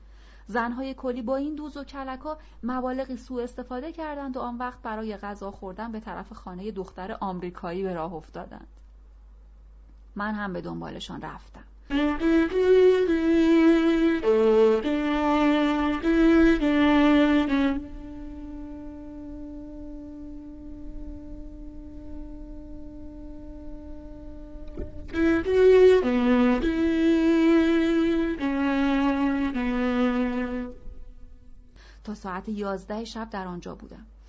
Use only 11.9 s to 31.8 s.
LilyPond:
\new Staff \with { instrumentName = "viola" } { \time 4/4 \tempo 4 = 102 d'8 e'8 fis'4 e'2 | a4 d'2 e'4 | d'4. cis'8 d'2~ | d'1~ |
d'1~ | d'2~ d'8 e'8 fis'4 | b4 e'2. | cis'2 b2 | }